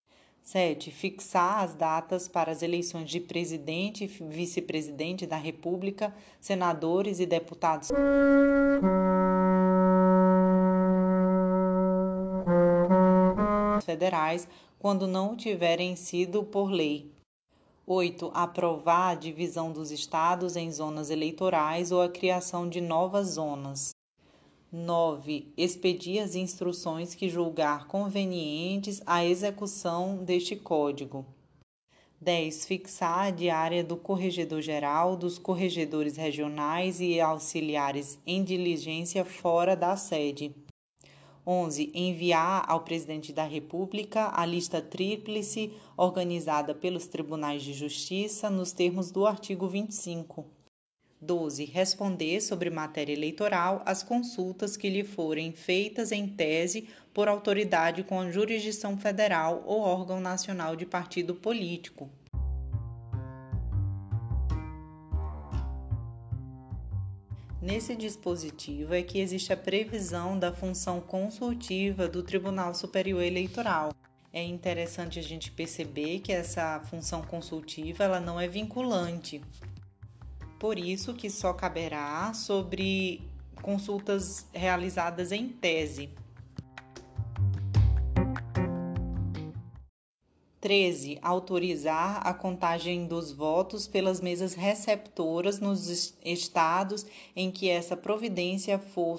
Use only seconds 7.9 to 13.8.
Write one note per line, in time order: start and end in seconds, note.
7.90 8.80 C#4
8.80 12.44 F#3
12.45 12.87 F3
12.87 13.33 F#3
13.36 13.80 G#3